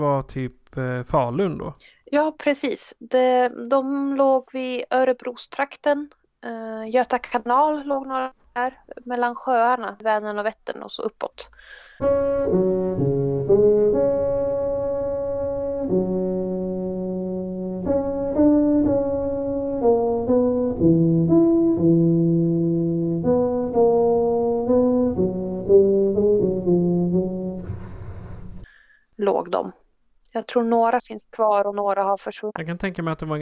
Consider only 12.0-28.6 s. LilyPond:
\new Staff \with { instrumentName = "tuba" } { \time 4/4 \tempo 4 = 123 cis'4 fis4 cis4 gis4 | cis'1 | fis1 | cis'4 d'4 cis'2 |
ais4 b4 e4 e'4 | e2. b4 | ais2 b4 fis4 | g4 gis8 fis8 f4 fis4 | }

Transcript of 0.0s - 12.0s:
vara typ eh, Falun då? Ja, precis. Det, de låg vid Örebrostrakten. Uh, Göta kanal låg några där. Mellan sjöarna, Vänern och Vättern och så uppåt